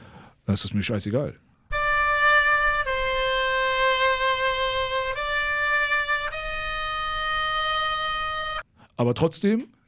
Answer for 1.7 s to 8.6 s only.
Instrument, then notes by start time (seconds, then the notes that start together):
oboe
1.72 D5
2.85 C5
5.15 D5
6.31 D#5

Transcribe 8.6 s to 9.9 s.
Aber trotzdem